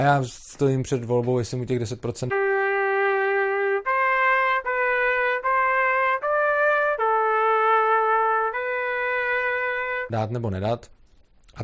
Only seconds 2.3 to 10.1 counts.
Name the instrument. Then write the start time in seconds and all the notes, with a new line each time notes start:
trumpet
2.30 G4
3.85 C5
4.64 B4
5.43 C5
6.22 D5
6.98 A4
8.52 B4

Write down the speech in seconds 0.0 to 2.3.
já stojím před volbou, jestli mu těch 10%